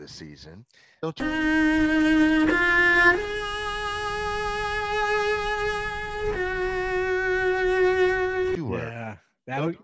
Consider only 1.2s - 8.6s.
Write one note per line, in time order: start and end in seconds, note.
1.20 2.48 D#4
2.50 3.14 F4
3.14 6.33 G#4
6.34 8.55 F#4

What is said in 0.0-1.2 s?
this season. Don't